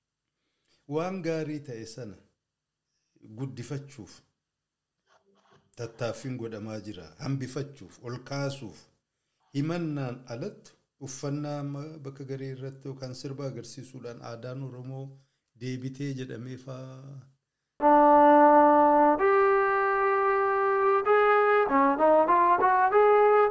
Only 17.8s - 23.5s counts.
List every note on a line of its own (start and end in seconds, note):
17.80 19.18 D4
19.18 21.04 G4
21.05 21.67 G#4
21.68 21.98 C#4
21.98 22.27 D#4
22.27 22.58 F4
22.60 22.91 F#4
22.91 23.50 G#4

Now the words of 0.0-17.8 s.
waan gaarii ta'e sana guddifachuuf tattaaffiin godhamaa jira. Hambifachuuf ol kaasuuf himannaan alatti uffannaa bakka garee irratti yookaan sirba agarsiisuudhaan aadaan oromoo deebitee jedhamee faa